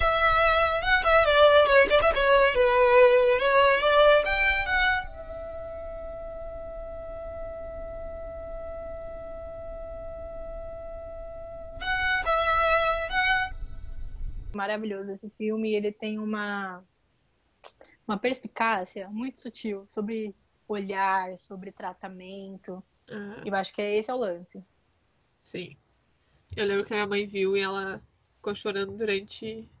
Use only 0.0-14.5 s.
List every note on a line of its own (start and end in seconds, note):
0.00 0.82 E5
0.82 1.03 F#5
1.04 1.25 E5
1.25 1.66 D5
1.66 1.87 C#5
1.89 2.00 D5
2.01 2.12 E5
2.14 2.54 C#5
2.54 3.39 B4
3.39 3.80 C#5
3.80 4.23 D5
4.25 4.66 G5
4.66 5.06 F#5
5.06 11.81 E5
11.81 12.23 F#5
12.25 13.09 E5
13.09 13.51 F#5